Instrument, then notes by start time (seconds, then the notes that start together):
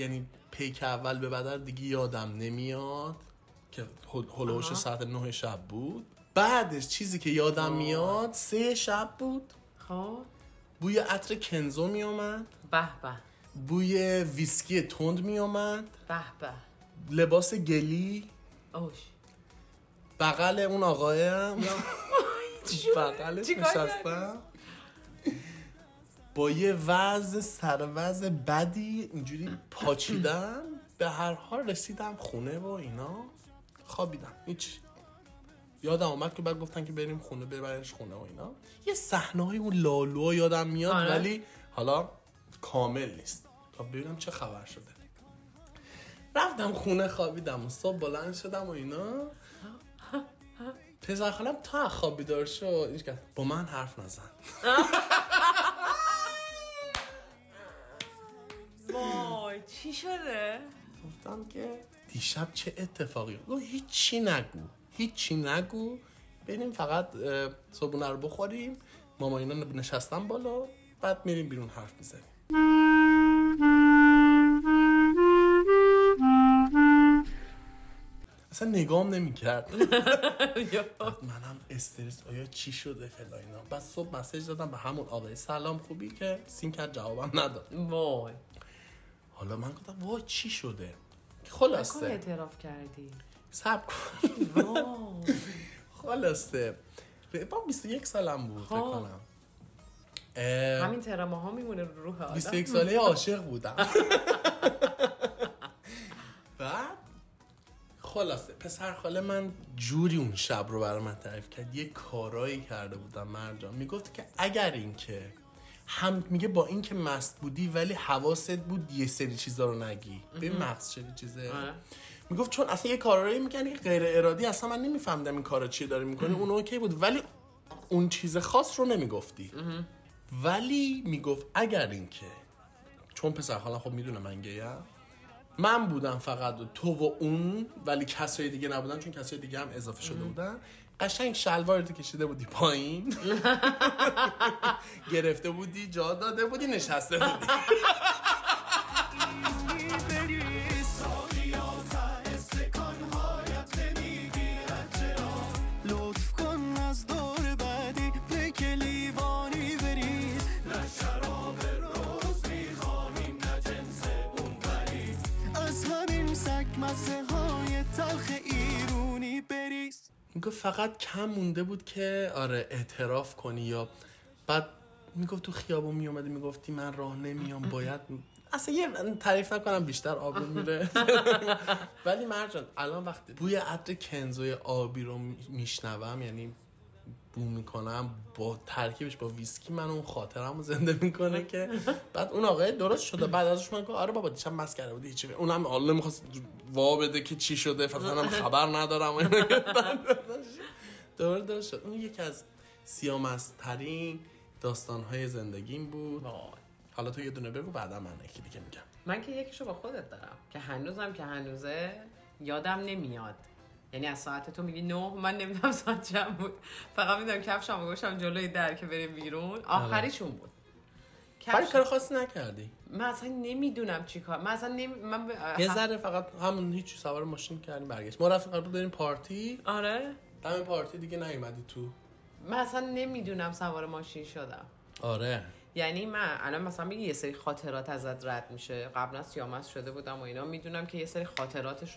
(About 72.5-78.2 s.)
clarinet
72.50 D#4
73.58 D4
74.61 D#4
75.13 F4
75.64 G4
76.16 C4
76.70 D4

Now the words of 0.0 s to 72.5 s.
یعنی پیک اول به بدر دیگه یادم نمیاد که هل- هلوش ساعت نه شب بود. بعدش چیزی که یادم میاد سه شب بود. خب. بوی عطر کنزو میومد به به. بوی ویسکی تند می اومد. به به. لباس گلی. اوش. بغل اون آقایم. بغلش نشستم. با یه وضع سر وضع بدی اینجوری پاچیدم به هر حال رسیدم خونه و اینا. خوابیدم هیچ. یادم اومد که بعد گفتن که بریم خونه ببرش خونه و اینا. یه صحنه های اون لالو یادم میاد آره. ولی حالا کامل نیست. تا ببینم چه خبر شده. رفتم خونه خوابیدم و صبح بلند شدم و اینا. پسر خالم تا خواب بیدار شد با من حرف نزن. چی شده؟ گفتم که دیشب چه اتفاقی؟ گفت هیچی نگو. هیچی نگو. بریم فقط صبحونه رو بخوریم. ماما اینا نشستم بالا. بعد میریم بیرون حرف می‌زنیم.